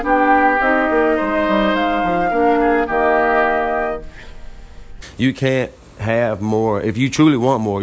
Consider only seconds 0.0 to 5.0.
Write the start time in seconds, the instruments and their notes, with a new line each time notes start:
0.00 bassoon B3, clarinet D4, oboe G4
0.06 flute G5
0.60 bassoon C4, clarinet D#4, flute D#5
0.90 bassoon A#3
1.16 bassoon G#3, oboe C5
1.48 bassoon G3
1.74 bassoon G#3, flute F5
2.03 bassoon F3
2.30 bassoon A#3, clarinet D4, oboe A#4
2.60 oboe G#4
2.86 bassoon D#3, clarinet A#3, oboe G4, flute D#5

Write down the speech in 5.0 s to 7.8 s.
You can't have more if you truly want more.